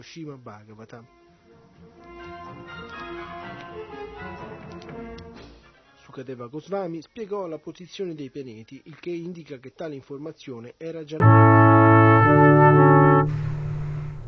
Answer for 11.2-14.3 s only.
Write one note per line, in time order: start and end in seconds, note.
11.20 12.22 A2
11.20 12.24 C#4
11.20 12.24 E4
11.20 13.27 A4
12.22 13.26 D3
12.22 12.74 D4
12.22 13.28 F#4
12.74 13.26 C#4